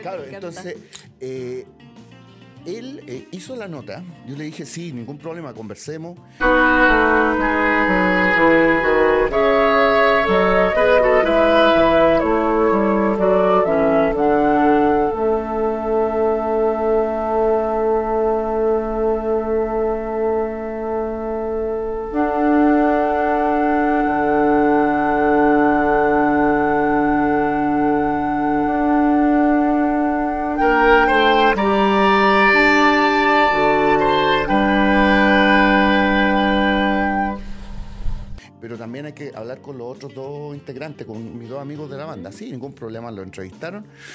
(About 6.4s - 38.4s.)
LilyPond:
<<
  \new Staff \with { instrumentName = "flute" } { \time 4/4 \tempo 4 = 62 b'2. e''4 | dis''4 e''4 cis''4 d''8 e''8 | fis''4 e''2.~ | e''1~ |
e''16 fis''2.~ fis''8.~ | fis''1~ | fis''4 g''4 ais''4 a''4~ | a''4 g''2. | }
  \new Staff \with { instrumentName = "oboe" } { \time 4/4 fis'4 gis'2 cis''4~ | cis''8 b'16 a'16 b'4 a'2~ | a'1~ | a'1~ |
a'1~ | a'1~ | a'4 ais'8 c''8 d''2~ | d''8 c''8 b'2. | }
  \new Staff \with { instrumentName = "clarinet" } { \time 4/4 dis'2 e'8 fis'8 gis'4 | a'8 gis'16 fis'16 e'2 fis'8 cis'8 | d'4 cis'2.~ | cis'1~ |
cis'16 d'2.~ d'8.~ | d'1~ | d'2 g'2 | fis'4 d'2. | }
  \new Staff \with { instrumentName = "bassoon" } { \time 4/4 b8 a8 gis8 fis8 e8 dis8 cis4 | fis8 b8 gis8 e8 a8 g8 fis8 e8 | d4 a2.~ | a1~ |
a16 d'2 d4.~ d16~ | d2. d'4~ | d'4 ais8 a8 g4 d'4 | d4 g2. | }
>>